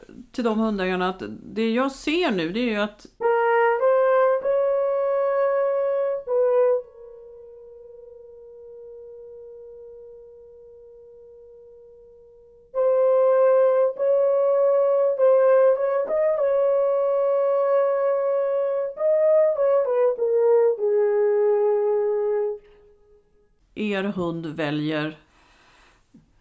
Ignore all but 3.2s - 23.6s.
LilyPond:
\new Staff \with { instrumentName = "horn" } { \time 4/4 \tempo 4 = 99 ais'4 c''4 cis''2~ | cis''4 b'4 ais'2~ | ais'1~ | ais'2.~ ais'8. c''16~ |
c''4.~ c''16 cis''2 c''16~ | c''8. cis''8 dis''8 cis''2~ cis''16~ | cis''2 dis''4 cis''8 b'8 | ais'4 gis'2. | }